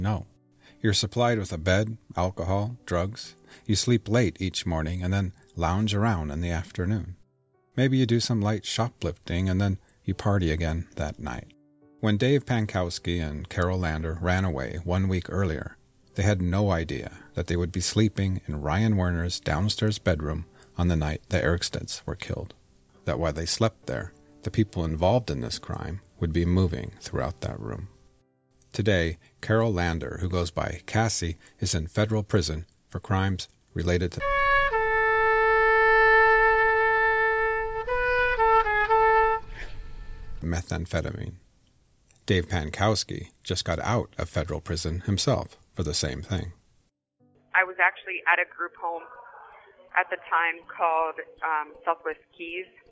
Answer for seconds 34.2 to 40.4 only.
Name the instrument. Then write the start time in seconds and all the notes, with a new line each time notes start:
oboe
34.20 C#5
34.71 A4
37.87 B4
38.37 A4
38.64 G#4
38.88 A4